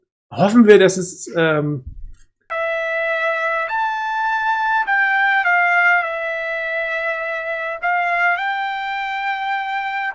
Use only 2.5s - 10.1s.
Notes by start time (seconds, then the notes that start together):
2.50 E5
3.68 A5
4.86 G5
5.44 F5
6.02 E5
7.82 F5
8.37 G5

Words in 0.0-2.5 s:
hoffen wir, dass es ähm,